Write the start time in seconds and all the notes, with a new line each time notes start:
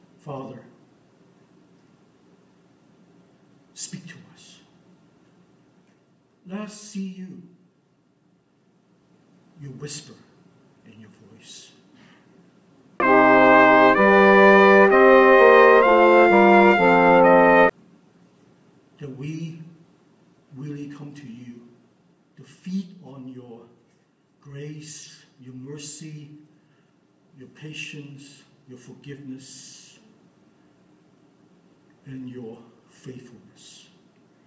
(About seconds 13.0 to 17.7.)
13.00 C3 D#4 G4 C5
13.95 G3 G4 B4 D5
14.90 C4 C5 D#5
15.38 A#3
15.81 A3 F4 F5
16.29 G3 A#4
16.76 F3 C4 A4
17.23 D#5